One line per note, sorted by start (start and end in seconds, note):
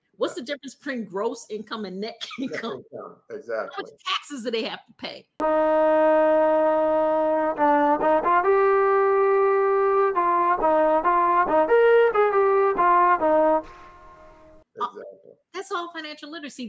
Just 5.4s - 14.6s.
5.40 7.56 D#4
7.56 8.00 D4
8.01 8.23 D#4
8.24 8.43 F4
8.43 10.15 G4
10.15 10.58 F4
10.61 11.03 D#4
11.03 11.46 F4
11.48 11.68 D#4
11.68 12.11 A#4
12.13 12.32 G#4
12.32 12.75 G4
12.77 13.19 F4
13.19 13.62 D#4